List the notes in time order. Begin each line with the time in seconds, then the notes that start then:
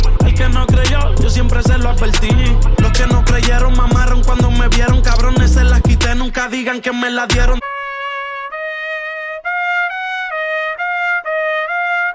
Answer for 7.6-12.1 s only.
7.61 C#5
8.50 D#5
9.44 F5
9.89 F#5
10.30 D#5
10.78 F5
11.24 D#5
11.67 F5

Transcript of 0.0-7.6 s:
Al que no creyó, yo siempre se lo advertí. Los que no creyeron, mamaron cuando me vieron. Cabrones, se las quité, nunca digan que me la dieron.